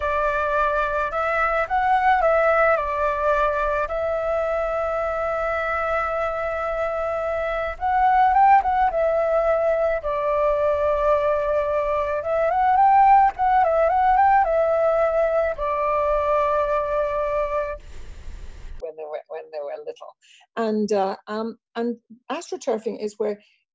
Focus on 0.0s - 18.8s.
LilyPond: \new Staff \with { instrumentName = "flute" } { \time 4/4 \tempo 4 = 108 d''2 e''4 fis''4 | e''4 d''2 e''4~ | e''1~ | e''2 fis''4 g''8 fis''8 |
e''2 d''2~ | d''2 e''8 fis''8 g''4 | fis''8 e''8 fis''8 g''8 e''2 | d''1 | }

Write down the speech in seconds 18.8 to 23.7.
when they were when they were little. And uh, um, and astroturfing is where